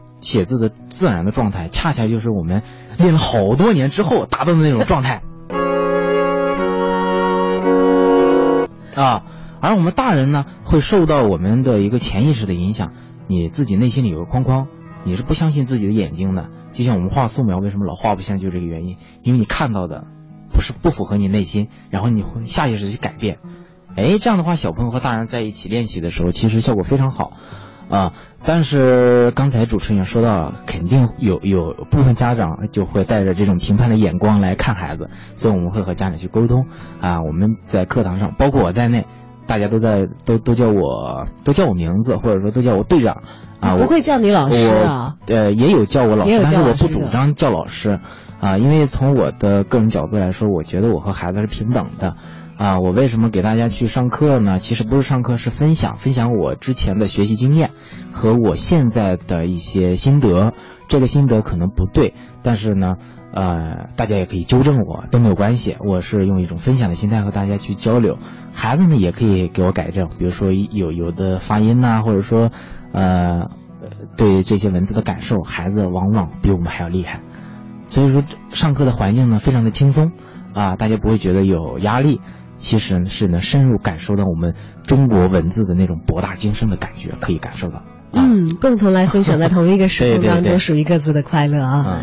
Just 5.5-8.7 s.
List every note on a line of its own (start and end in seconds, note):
5.50 6.55 F3
5.50 7.61 C#4
5.50 6.56 G#4
5.50 6.57 C#5
6.55 8.13 F#3
6.55 7.62 F#4
6.55 7.62 A#4
7.62 8.66 A#3
7.62 8.66 C#4
7.62 8.66 F#4
8.16 8.66 E3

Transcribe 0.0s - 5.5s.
写字的自然的状态，恰恰就是我们练了好多年之后达到的那种状态，